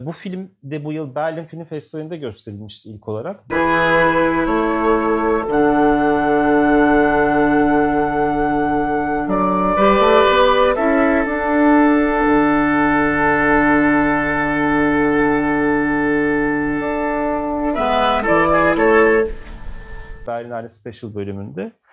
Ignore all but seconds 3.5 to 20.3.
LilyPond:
<<
  \new Staff \with { instrumentName = "flute" } { \time 4/4 \tempo 4 = 122 b'2 cis''2 | fis''1~ | fis''2.~ fis''8. d''16~ | d''2~ d''8. e''4 fis''16~ |
fis''1~ | fis''1~ | fis''1~ | fis''4 e''4 d''4 cis''4 | }
  \new Staff \with { instrumentName = "oboe" } { \time 4/4 gis'2 a'2~ | a'1~ | a'1~ | a'8. b'2 a'4~ a'16~ |
a'1~ | a'1~ | a'1~ | a'4 b'4 a'8 gis'8 a'4 | }
  \new Staff \with { instrumentName = "clarinet" } { \time 4/4 e'1 | d'1~ | d'1~ | d'8. g'2 e'4 d'16~ |
d'1~ | d'1~ | d'1~ | d'4 b4 e'2 | }
  \new Staff \with { instrumentName = "bassoon" } { \time 4/4 e2 a2 | d1~ | d2.~ d8. fis16~ | fis8. g8 a8 b4 cis'4 d'16~ |
d'4.~ d'16 d2~ d16~ | d1~ | d2. d'4~ | d'4 gis4 e4 a4 | }
>>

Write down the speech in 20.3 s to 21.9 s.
Berlinale Special bölümünde.